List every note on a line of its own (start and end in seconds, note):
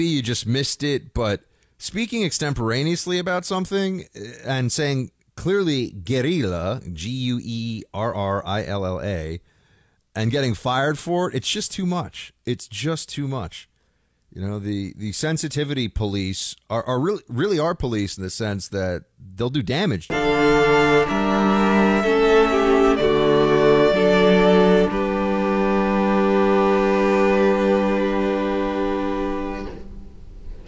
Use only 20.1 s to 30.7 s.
20.10 21.07 D3
20.10 22.02 D4
20.10 21.06 A4
20.10 21.05 F5
21.08 22.03 G3
21.08 22.02 A#4
21.08 22.96 E5
22.02 22.98 A3
22.02 22.98 C#4
22.02 22.50 A4
22.51 22.98 G4
22.96 23.91 D3
22.96 23.93 A3
22.96 23.95 F#4
22.96 24.87 D5
23.91 24.86 F#3
23.91 29.67 D4
23.91 24.90 A4
24.89 29.65 G3
24.89 29.67 G4
24.89 29.67 B4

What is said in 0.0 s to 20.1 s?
you just missed it, but speaking extemporaneously about something uh, and saying clearly guerrilla, G U E R R I L L A, and getting fired for it, it's just too much. It's just too much. You know, the, the sensitivity police are, are really really are police in the sense that they'll do damage